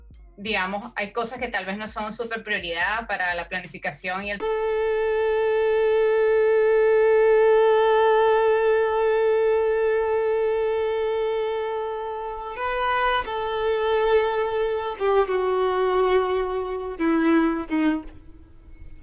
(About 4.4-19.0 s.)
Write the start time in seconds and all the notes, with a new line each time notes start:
4.40 A4
12.56 B4
13.25 A4
14.99 G4
15.28 F#4
16.98 E4
17.69 D#4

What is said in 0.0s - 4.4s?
digamos, hay cosas que tal vez no son súper prioridad para la planificación y el